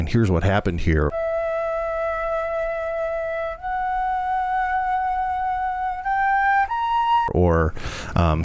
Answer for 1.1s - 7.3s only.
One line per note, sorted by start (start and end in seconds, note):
1.10 3.57 E5
3.57 6.03 F#5
6.03 6.65 G5
6.68 7.28 A#5